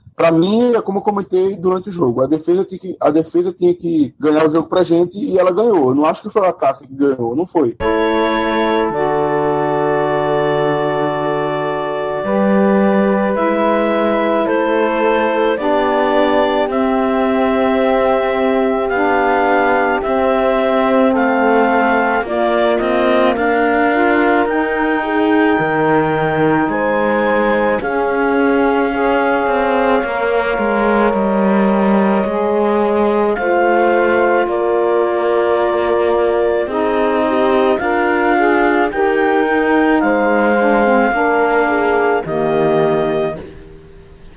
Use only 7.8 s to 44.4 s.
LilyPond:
<<
  \new Staff \with { instrumentName = "clarinet" } { \time 4/4 \tempo 4 = 54 cis''4 d''2.~ | d''4 e''4 c''4 d''4 | e''2 f''4 e''4 | f''4 d''8 dis''8 f''4 g''4~ |
g''4 gis''4 f''2~ | f''4 dis''2 f''4 | d''2 dis''4 f''4 | g''4 f''2 dis''4 | }
  \new Staff \with { instrumentName = "horn" } { \time 4/4 a'1 | b'2 a'4 g'4~ | g'1 | a'4 f'4 ais'4. gis'8 |
ais'4 c''4 gis'4 cis''4~ | cis''2. c''4 | ais'2 gis'8 g'8 f'4 | ais'4 c''4 ais'8 gis'8 g'4 | }
  \new Staff \with { instrumentName = "saxophone" } { \time 4/4 e'4 fis'2. | g'4 e'2 d'4 | c'2 d'4 c'4~ | c'4 ais4. f'8 dis'4~ |
dis'2 cis'4 gis'4 | ais'2 gis'4 f'4~ | f'2 dis'4 ais'8 gis'8 | g'8 dis'4 d'16 c'16 d'4 ais4 | }
  \new Staff \with { instrumentName = "cello" } { \time 4/4 a4 d2. | g4 gis4 a4 b4 | c'2 b4 c'4 | a4 ais8 c'8 d'4 dis'4 |
dis4 gis4 cis'4. c'8 | ais8 gis8 g4 gis4 a4 | ais2 c'4 d'4 | dis'4 gis4 ais4 dis4 | }
>>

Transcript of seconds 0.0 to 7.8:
Para mim, é como eu comentei durante o jogo, a defesa, tinha que, a defesa tinha que ganhar o jogo pra gente e ela ganhou. Eu não acho que foi o ataque que ganhou, não foi.